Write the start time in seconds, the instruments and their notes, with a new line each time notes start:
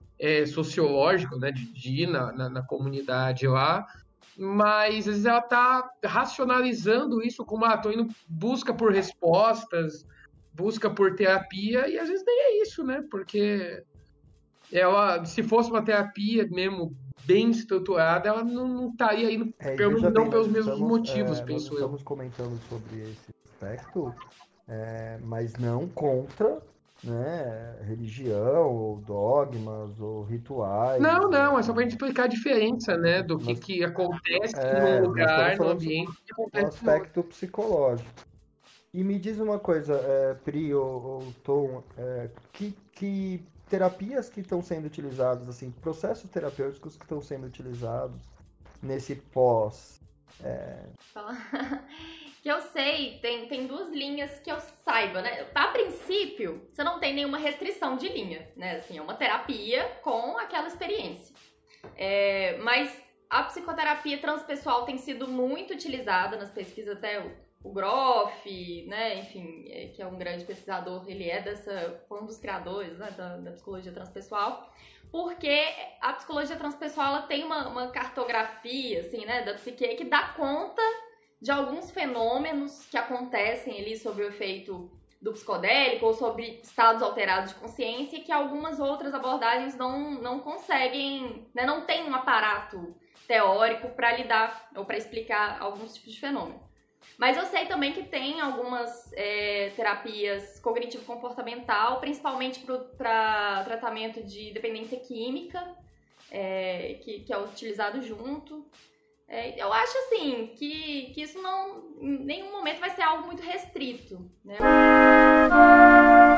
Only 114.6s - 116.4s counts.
114.60 bassoon C4, clarinet D#4, oboe G#4, flute D#5
115.48 clarinet A#3, bassoon D4, oboe F4, flute F5